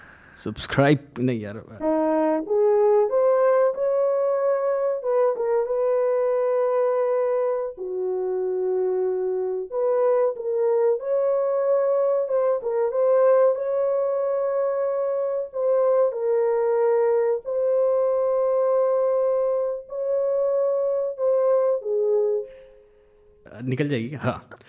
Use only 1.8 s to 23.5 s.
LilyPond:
\new Staff \with { instrumentName = "horn" } { \time 4/4 \tempo 4 = 93 dis'4 gis'4 c''4 cis''4~ | cis''4 b'8 ais'8 b'2~ | b'4~ b'16 fis'2~ fis'8.~ | fis'16 b'4 ais'4 cis''4.~ cis''16~ |
cis''16 c''8 ais'8 c''4 cis''4.~ cis''16~ | cis''4~ cis''16 c''4 ais'4.~ ais'16~ | ais'16 c''2.~ c''8. | cis''2 c''4 gis'4 | }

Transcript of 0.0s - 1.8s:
सब्सक्राइब नहीं यार